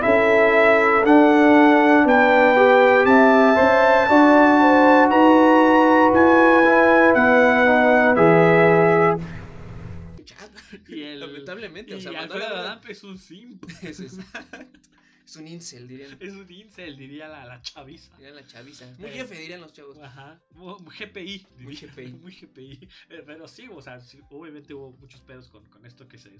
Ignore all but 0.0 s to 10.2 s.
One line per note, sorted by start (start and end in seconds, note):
0.00 1.04 C#4
0.00 1.02 E4
0.00 2.05 A4
0.00 1.04 E5
1.04 2.05 D4
1.04 2.56 D4
1.04 2.07 F#5
2.05 3.05 B3
2.05 3.07 B4
2.05 3.05 G5
2.56 3.55 G4
3.05 3.56 C4
3.05 4.09 E5
3.05 5.08 A5
3.55 4.08 C#4
3.55 4.06 C5
4.08 5.10 D4
4.08 6.63 F#4
4.08 4.60 D5
4.60 5.10 C5
5.10 6.11 D#4
5.10 9.17 B4
5.10 6.11 A#5
6.12 7.14 E4
6.12 7.14 G#5
6.65 7.65 E4
7.14 8.16 B3
7.14 8.15 F#5
7.65 8.16 D#4
8.15 9.18 E3
8.15 9.18 G#4
8.15 9.17 E5